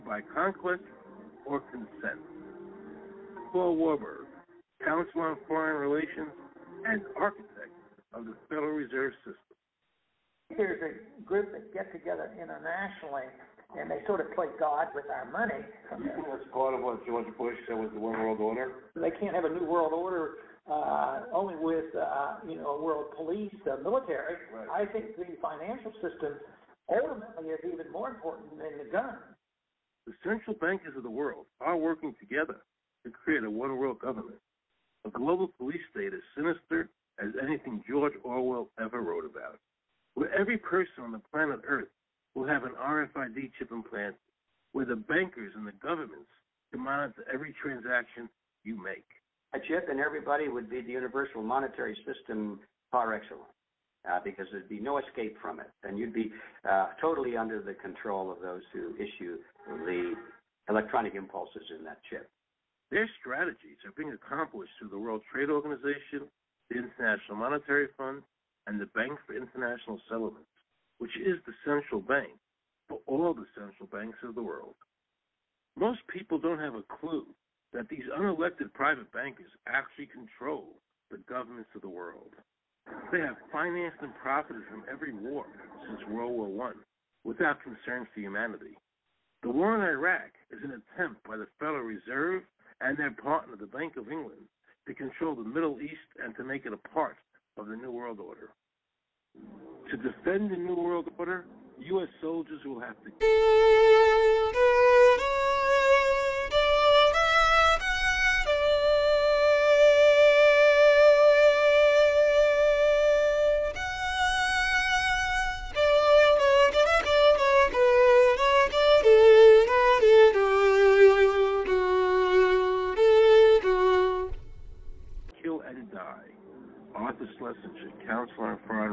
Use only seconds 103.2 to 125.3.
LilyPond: \new Staff \with { instrumentName = "violin" } { \time 4/4 \tempo 4 = 91 a'2 b'4 cis''4~ | cis''4 d''4 e''4 fis''4 | d''1~ | d''1 |
fis''2. d''4 | cis''8 d''16 e''16 d''8 cis''8 b'4 cis''8 d''8 | a'4 b'8 a'8 g'2 | fis'2 a'4 fis'4 | }